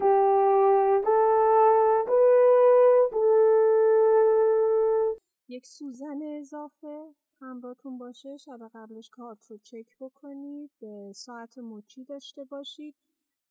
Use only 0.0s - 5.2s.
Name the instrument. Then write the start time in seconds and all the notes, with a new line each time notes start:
horn
0.00 G4
1.03 A4
2.07 B4
3.11 A4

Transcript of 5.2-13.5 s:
یک سوزن اضافه. همراهتون باشه. شب قبلش کارت رو چک بکنید. ساعت مچی داشته باشید.